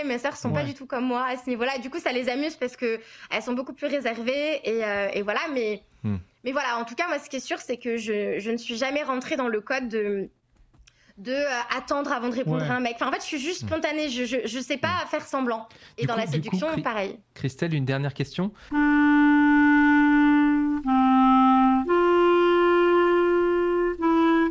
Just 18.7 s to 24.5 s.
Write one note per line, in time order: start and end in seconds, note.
18.71 20.81 D4
20.83 21.85 C4
21.85 23.95 F4
23.98 24.50 E4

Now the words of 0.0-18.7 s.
Mes sœurs sont pas du tout comme moi à ce niveau-là. Du coup, ça les amuse parce que elles sont beaucoup plus réservées et, euh, et voilà. Mais Hmm. mais voilà, en tout cas, moi, ce qui est sûr, c'est que je, je ne suis jamais rentrée dans le code de de euh, attendre avant de répondre Ouais. à un mec. Enfin, en fait, je suis juste spontanée. Je je, je sais pas faire semblant. Et Du dans coup- la du séduction, coup, pareil. Christelle, une dernière question.